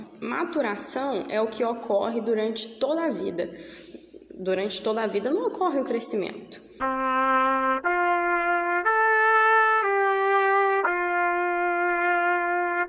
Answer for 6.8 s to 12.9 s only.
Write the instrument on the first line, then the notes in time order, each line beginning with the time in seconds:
trumpet
6.80 C4
7.84 F4
8.84 A4
9.82 G4
10.85 F4